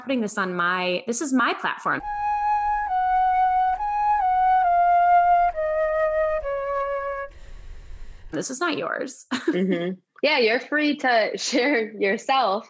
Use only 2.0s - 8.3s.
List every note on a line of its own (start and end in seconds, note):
2.00 2.87 G#5
2.87 3.75 F#5
3.77 4.20 G#5
4.20 4.63 F#5
4.63 5.51 F5
5.53 6.41 D#5
6.42 7.30 C#5